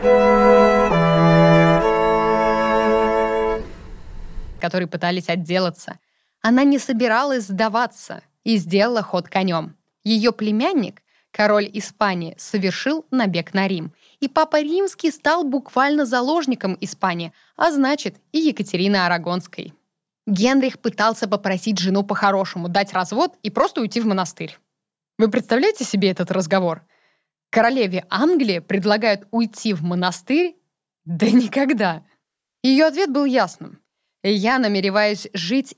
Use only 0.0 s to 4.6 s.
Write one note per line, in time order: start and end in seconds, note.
0.00 0.90 G#3
0.00 0.90 B3
0.00 0.92 B4
0.00 0.90 E5
0.90 1.80 E3
0.90 3.60 E4
0.90 1.81 G#4
0.90 1.80 D5
1.80 3.60 A3
1.80 3.60 A4
1.80 3.60 C#5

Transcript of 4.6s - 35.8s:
которой пытались отделаться. Она не собиралась сдаваться и сделала ход конем. Ее племянник, король Испании, совершил набег на Рим. И папа римский стал буквально заложником Испании, а значит и Екатерины Арагонской. Генрих пытался попросить жену по-хорошему дать развод и просто уйти в монастырь. Вы представляете себе этот разговор? Королеве Англии предлагают уйти в монастырь? Да никогда. Ее ответ был ясным. Я намереваюсь жить